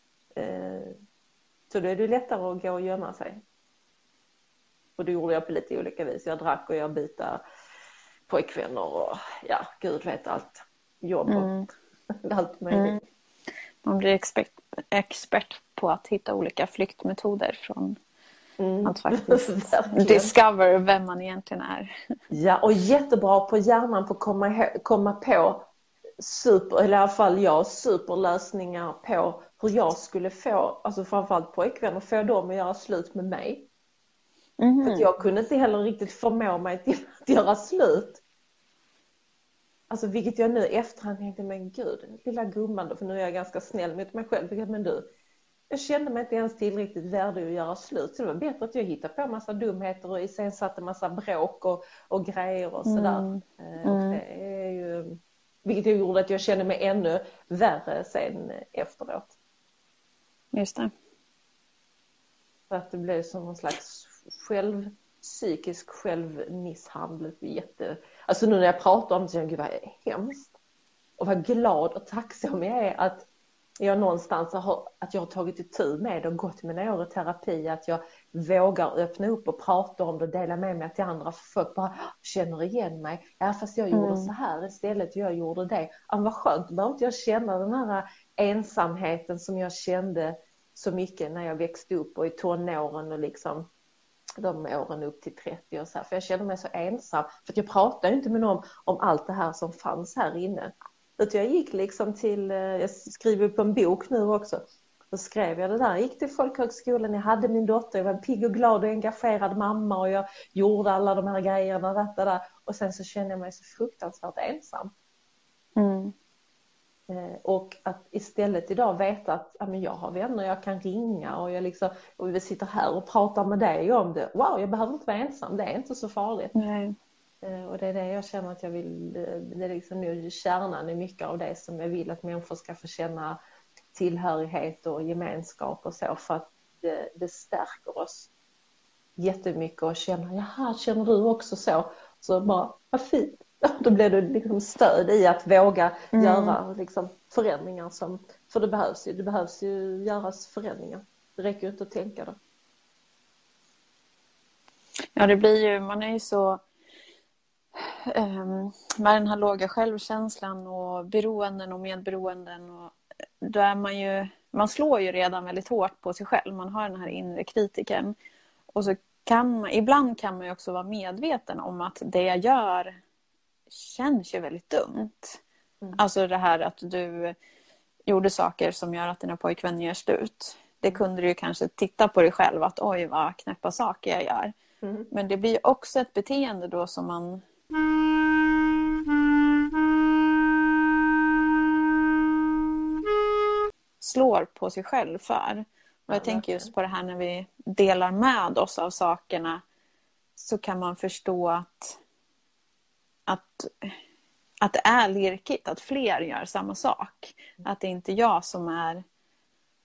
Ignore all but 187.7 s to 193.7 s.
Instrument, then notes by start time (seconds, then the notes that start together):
clarinet
187.70 D#4
189.04 D4
189.69 D#4
193.02 G#4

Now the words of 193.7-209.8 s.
slår på sig själv för. Och jag Ja, tänker just på det här när vi delar med oss av sakerna så kan man förstå att, att, att det är lirkigt, att fler gör samma sak. Att det inte är jag som är